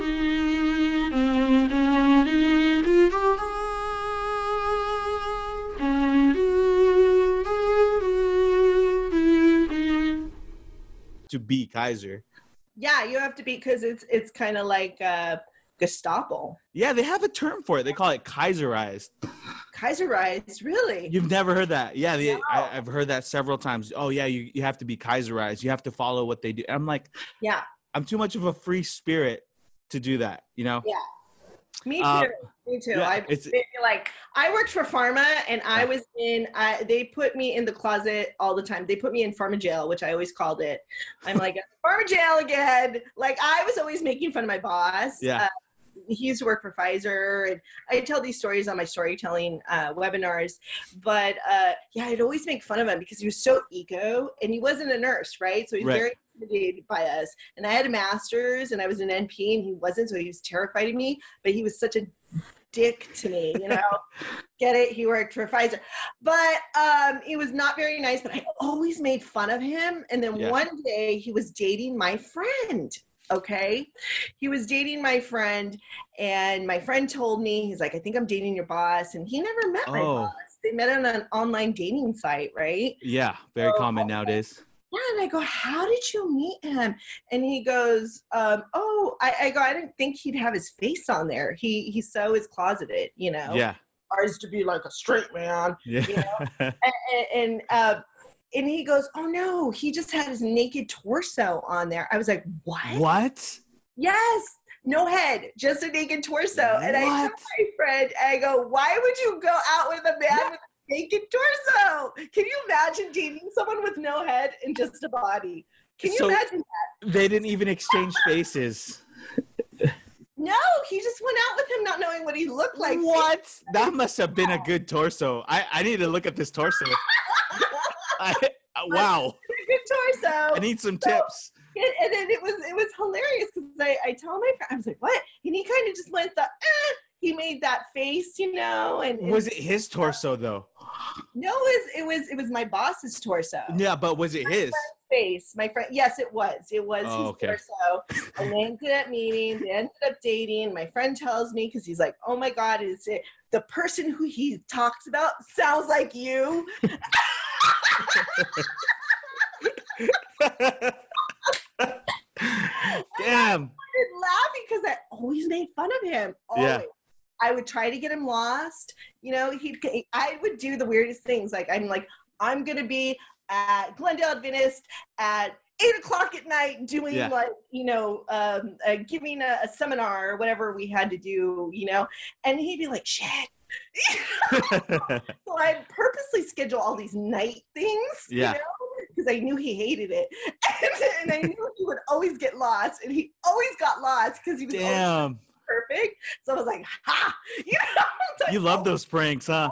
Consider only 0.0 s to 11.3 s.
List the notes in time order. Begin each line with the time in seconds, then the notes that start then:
0.00 D#4
1.11 C4
1.70 C#4
2.25 D#4
2.84 F4
3.11 G4
3.37 G#4
5.79 C#4
6.34 F#4
7.45 G#4
8.00 F#4
9.11 E4
9.69 D#4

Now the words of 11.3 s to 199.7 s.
to be Kaiser. Yeah, you have to be because it's it's kind of like uh, Gestapo, Yeah, they have a term for it. They call it Kaiserized. Kaiserized. Really? You've never heard that? Yeah, the, No. I, I've heard that several times. Oh, yeah, you, you have to be Kaiserized. You have to follow what they do. I'm like, yeah, I'm too much of a free spirit to do that, you know? Yeah. Me too. Uh, me too. yeah, I like I worked for pharma, and I was in. I, they put me in the closet all the time. They put me in pharma jail, which I always called it. I'm like pharma jail again. Like I was always making fun of my boss. Yeah. Uh, he used to work for Pfizer, and I tell these stories on my storytelling uh, webinars. But uh, yeah, I'd always make fun of him because he was so ego, and he wasn't a nurse, right? So he was Right. very intimidated by us. And I had a master's, and I was an NP, and he wasn't, so he was terrified of me. But he was such a dick to me, you know. Get it? He worked for Pfizer, but um, he was not very nice. But I always made fun of him. And then Yeah. one day, he was dating my friend. Okay, he was dating my friend, and my friend told me he's like, "I think I'm dating your boss," and he never met my Oh. boss. They met on an online dating site, right? Yeah, very Oh, common nowadays. Yeah, and I go, "How did you meet him?" And he goes, um, "Oh, I, I go, I didn't think he'd have his face on there. He he so is closeted, you know. Yeah, tries to be like a straight man, yeah. and and, uh, and he goes, "Oh no, he just had his naked torso on there." I was like, "What? what? Yes." No head, just a naked torso. And I told my friend, I go, why would you go out with a man with a naked torso? Can you imagine dating someone with no head and just a body? Can you So- imagine that? They didn't even exchange faces. No, he just went out with him not knowing what he looked like. what? That must have been a good torso. I, I need to look at this torso. I, wow. Good torso. I need some tips. And, and then it was it was hilarious because I, I told my friend I was like, what? And he kind of just went the eh. he made that face, you know, and, and Was it his torso though? no, it was it was it was my boss's torso. Yeah, but was it his? Face, my friend. Yes, it was. It was Oh, his okay. torso. And they ended up meeting. They ended up dating. My friend tells me because he's like, "Oh my God, is it the person who he talks about sounds like you?" Damn. started laughing because I always made fun of him. Always. Yeah. I would try to get him lost. You know, he'd I would do the weirdest things. Like I'm like, I'm gonna be at Glendale Adventist at eight o'clock at night doing Yeah. like, you know, um, uh, giving a, a seminar or whatever we had to do, you know, and he'd be like, shit. so I'd purposely schedule all these night things, Yeah. you know, because I knew he hated it. and I knew he would always get lost, and he always got lost because he was Damn. perfect. So I was like, ha! You know, like, You love oh, those pranks, huh?